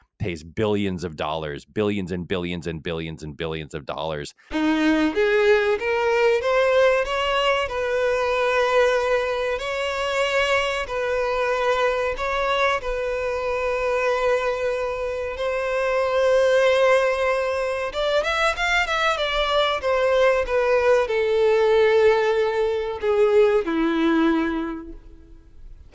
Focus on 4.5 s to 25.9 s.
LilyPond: \new Staff \with { instrumentName = "violin" } { \time 4/4 \tempo 4 = 94 dis'4 gis'4 ais'4 c''4 | cis''4 b'2. | cis''2 b'2 | cis''4 b'2.~ |
b'4 c''2.~ | c''4 d''8 e''8 f''8 e''8 d''4 | c''4 b'4 a'2~ | a'4 gis'4 e'2 | }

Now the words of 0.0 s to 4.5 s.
pays billions of dollars billions and billions and billions and billions of dollars